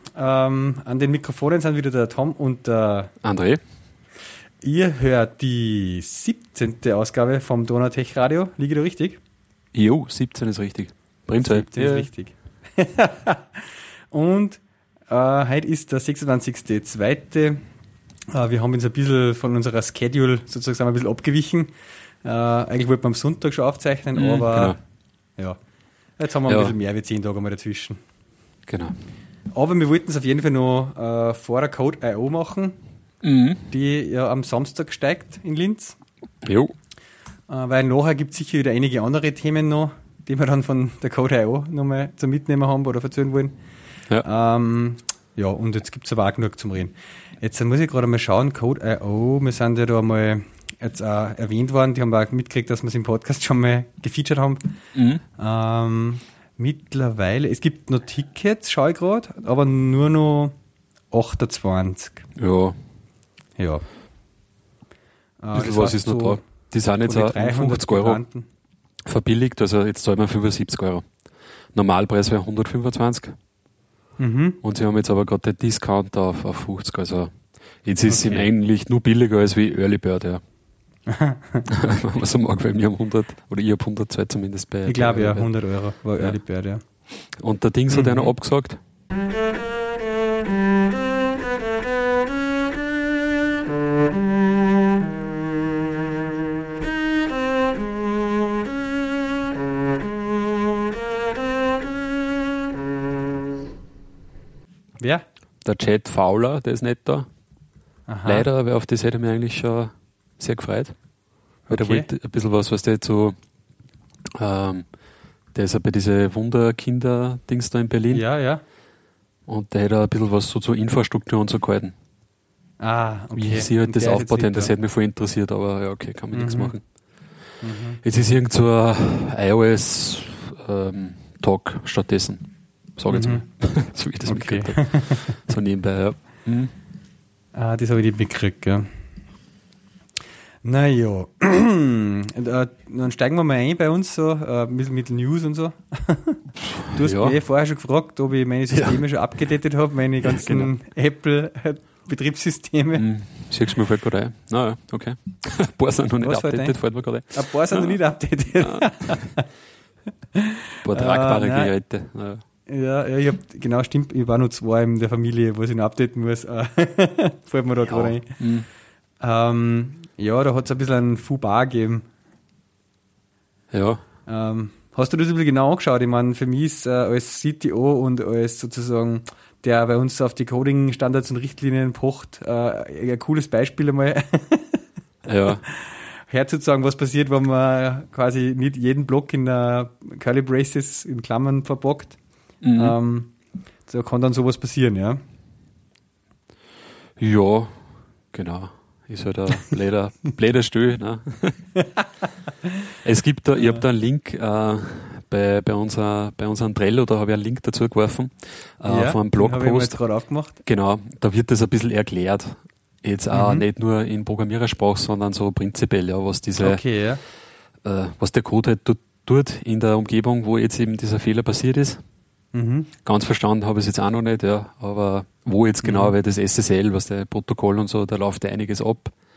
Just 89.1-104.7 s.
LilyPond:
\new Staff \with { instrumentName = "cello" } { \time 4/4 \tempo 4 = 132 g8 a8 ais4 a4 g4 | c'4 b8 a8 b4 cis'4 | d'2 d4 g4~ | g4 dis2.~ |
dis4 dis'4 c'4 gis4~ | gis4 cis'2 cis4 | gis2 ais4 c'4 | cis'2 cis2 | }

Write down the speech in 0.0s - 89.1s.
Ähm, an den Mikrofonen sind wieder der Tom und der André. Ihr hört die 17. Ausgabe vom Donautech Radio. Liege da richtig? Jo, 17 ist richtig. Primzeit. 17 ja. ist richtig. und äh, heute ist der 26.02. Äh, wir haben uns ein bisschen von unserer Schedule sozusagen ein bisschen abgewichen. Äh, eigentlich wollten wir am Sonntag schon aufzeichnen, mhm, aber genau. ja, jetzt haben wir ja. ein bisschen mehr wie 10 Tage mal dazwischen. Genau. Aber wir wollten es auf jeden Fall noch äh, vor der Code IO machen, mhm. die ja am Samstag steigt in Linz. Jo. Äh, weil nachher gibt es sicher wieder einige andere Themen noch, die wir dann von der Code IO nochmal zum Mitnehmen haben oder erzählen wollen. Ja, ähm, ja und jetzt gibt es aber auch genug zum Reden. Jetzt muss ich gerade mal schauen, Code IO, wir sind ja da mal jetzt auch erwähnt worden, die haben auch mitgekriegt, dass wir es im Podcast schon mal gefeatured haben. Mhm. Ähm, Mittlerweile, es gibt noch Tickets, schaue ich gerade, aber nur noch 28. Ja. Ja. Äh, was ist noch da? Die sind jetzt auch 50 Euro Giganten. verbilligt, also jetzt zahlt man 75 Euro. Normalpreis wäre 125. Mhm. Und sie haben jetzt aber gerade den Discount auf, auf 50, also jetzt ist okay. es eigentlich nur billiger als wie Early Bird, ja. Wenn man so mag, weil wir haben 100, oder ich habe 100 Zeit zumindest bei. Ich glaube ja, 100 Euro war ja. Early Bird, ja. Und der Dings mhm. hat einer abgesagt.